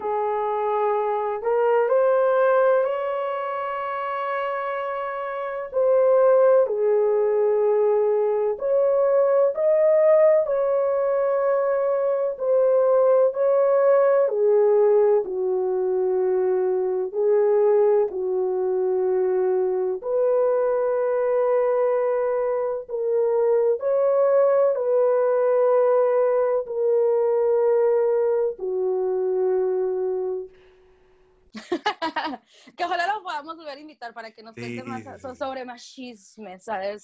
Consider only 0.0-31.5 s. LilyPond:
\new Staff \with { instrumentName = "horn" } { \time 4/4 \tempo 4 = 63 gis'4. ais'8 c''4 cis''4~ | cis''2 c''4 gis'4~ | gis'4 cis''4 dis''4 cis''4~ | cis''4 c''4 cis''4 gis'4 |
fis'2 gis'4 fis'4~ | fis'4 b'2. | ais'4 cis''4 b'2 | ais'2 fis'2 | }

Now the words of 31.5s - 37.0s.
que ojalá lo podamos volver a invitar para que nos Sí, cuente más sí, so- sí. sobre más chismes, ¿sabes?